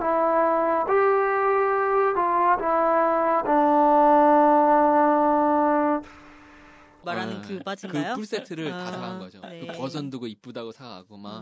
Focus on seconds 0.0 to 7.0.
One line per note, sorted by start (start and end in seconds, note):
0.00 0.86 E4
0.88 2.15 G4
2.15 2.58 F4
2.59 3.44 E4
3.46 6.03 D4